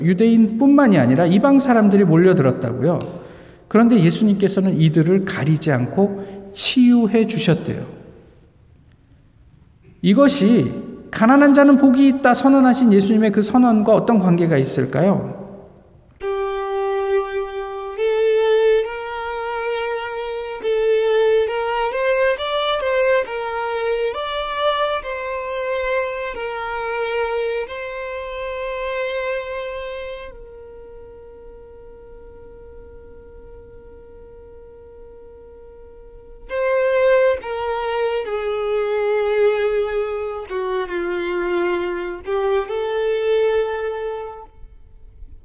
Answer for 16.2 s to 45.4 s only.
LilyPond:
\new Staff \with { instrumentName = "violin" } { \time 4/4 \tempo 4 = 68 g'2 a'4 ais'4~ | ais'4 a'4 ais'8 c''8 d''8 c''8 | ais'4 d''4 c''4. ais'8~ | ais'4 c''2. |
ais'1~ | ais'2. c''4 | ais'4 gis'2~ gis'8 fis'8 | f'4. g'8 a'2 | }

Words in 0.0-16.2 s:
유대인뿐만이 아니라 이방 사람들이 몰려들었다고요. 그런데 예수님께서는 이들을 가리지 않고 치유해 주셨대요. 이것이 가난한 자는 복이 있다 선언하신 예수님의 그 선언과 어떤 관계가 있을까요?